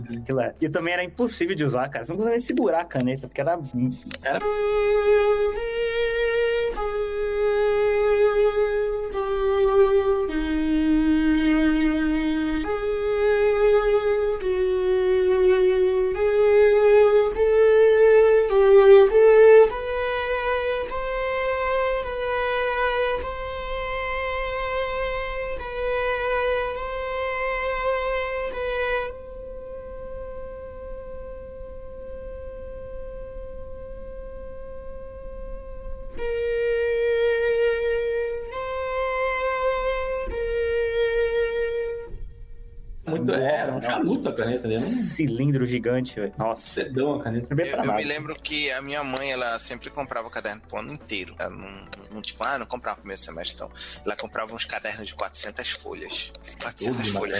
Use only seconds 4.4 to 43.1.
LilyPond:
\new Staff \with { instrumentName = "viola" } { \time 4/4 \tempo 4 = 51 gis'4 ais'4 gis'2 | g'4 dis'2 gis'4~ | gis'8 fis'4. gis'4 a'4 | g'8 a'8 b'4 c''4 b'4 |
c''2 b'4 c''4~ | c''8 b'8 c''2.~ | c''2. ais'4~ | ais'4 c''4. ais'4. | }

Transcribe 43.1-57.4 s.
muito. é, Era um charuto a caneta, né? Um cilindro gigante, velho. Nossa. dedão a caneta. Eu, eu me lembro que a minha mãe, ela sempre comprava caderno pro ano inteiro. Ela não, não tipo, ah, não comprava pro primeiro semestre, então. Ela comprava uns cadernos de 400 folhas. 400 12 folhas,